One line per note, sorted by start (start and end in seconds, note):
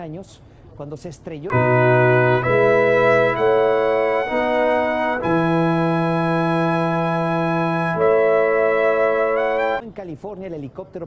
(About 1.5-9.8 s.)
1.50 2.44 B2
1.50 2.41 D#4
1.50 2.42 F#4
1.50 2.42 B4
2.41 3.37 G#3
2.41 4.26 E4
2.41 3.34 B4
2.41 3.35 E5
3.35 4.29 A3
3.35 4.27 C#5
3.35 5.20 F#5
4.26 5.22 B3
4.26 5.19 D#4
4.26 7.96 B4
5.20 7.94 E3
5.20 9.80 E4
5.20 7.99 G#5
7.94 9.79 A3
7.94 9.80 C#5
7.94 9.36 E5
9.36 9.57 F#5
9.57 9.80 G5